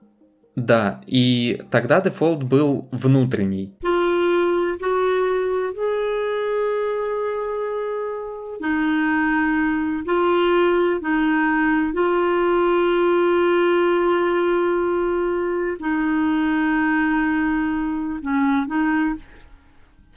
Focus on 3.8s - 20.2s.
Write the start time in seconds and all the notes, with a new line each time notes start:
3.82 F4
4.79 F#4
5.73 G#4
8.60 D#4
10.05 F4
11.00 D#4
11.93 F4
15.79 D#4
18.21 C#4
18.66 D#4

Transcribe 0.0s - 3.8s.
Да, и тогда дефолт был внутренний.